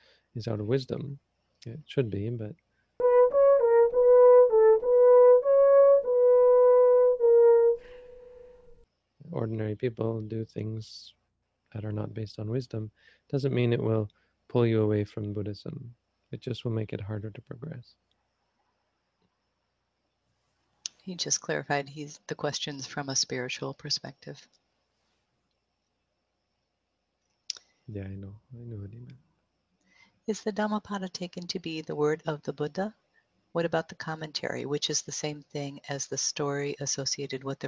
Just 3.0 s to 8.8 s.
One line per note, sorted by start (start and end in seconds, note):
3.00 3.30 B4
3.31 3.59 C#5
3.59 3.89 A#4
3.92 4.49 B4
4.49 4.79 A4
4.82 5.42 B4
5.42 6.02 C#5
6.03 7.19 B4
7.19 7.79 A#4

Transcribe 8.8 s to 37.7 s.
ordinary people do things that are not based on wisdom. Doesn't mean it will pull you away from Buddhism. It just will make it harder to progress. He just clarified he's the questions from a spiritual perspective. Yeah, I know. I know what he meant. Is the Dhammapada taken to be the word of the Buddha? What about the commentary, which is the same thing as the story associated with the